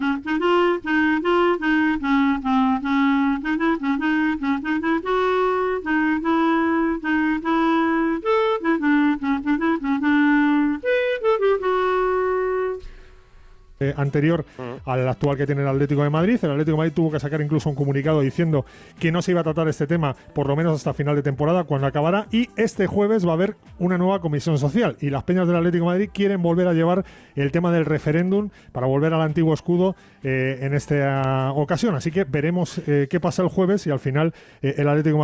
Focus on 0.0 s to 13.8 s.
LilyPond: \new Staff \with { instrumentName = "clarinet" } { \time 4/4 \tempo 4 = 150 cis'8 dis'8 f'4 dis'4 f'4 | dis'4 cis'4 c'4 cis'4~ | cis'8 dis'8 e'8 cis'8 dis'4 cis'8 dis'8 | e'8 fis'2 dis'4 e'8~ |
e'4. dis'4 e'4.~ | e'8 a'4 e'8 d'4 cis'8 d'8 | e'8 cis'8 d'2 b'4 | a'8 g'8 fis'2. | }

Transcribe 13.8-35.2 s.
anterior al actual que tiene el Atlético de Madrid. El Atlético de Madrid tuvo que sacar incluso un comunicado diciendo que no se iba a tratar este tema por lo menos hasta final de temporada cuando acabara y este jueves va a haber una nueva comisión social y las peñas del Atlético de Madrid quieren volver a llevar el tema del referéndum para volver al antiguo escudo en esta ocasión. Así que veremos eh, qué pasa el jueves y al final eh, el Atlético de